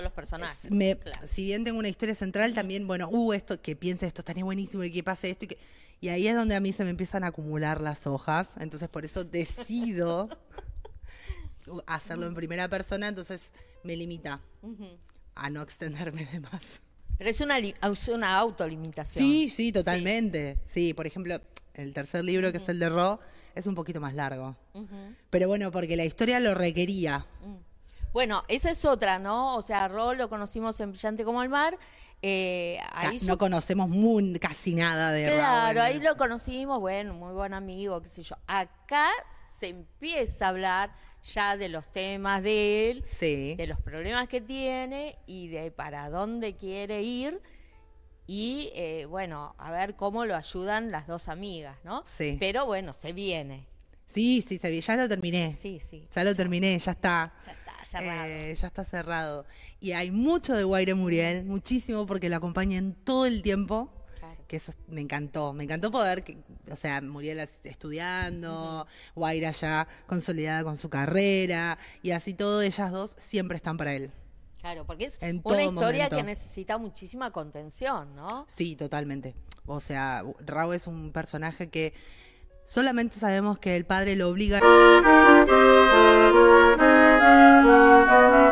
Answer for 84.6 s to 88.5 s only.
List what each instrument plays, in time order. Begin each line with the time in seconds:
84.60 bassoon A#3, clarinet F4, oboe A#4, flute D5
85.02 clarinet D#4, bassoon D#4, oboe G4, flute A#4
85.23 bassoon D4, clarinet F4
85.46 bassoon C4, clarinet G4, oboe C5, flute D#5
85.90 bassoon A3, clarinet F4
86.30 bassoon A#3, oboe A#4, flute C#5
86.74 bassoon C4, clarinet D#4, oboe G#4, flute D#5
87.19 bassoon C#4, clarinet C#4, flute F5
87.62 bassoon A#3, flute F#5
87.68 oboe F#4
88.07 clarinet B3, bassoon B3, flute D#5
88.28 clarinet C#4, flute E5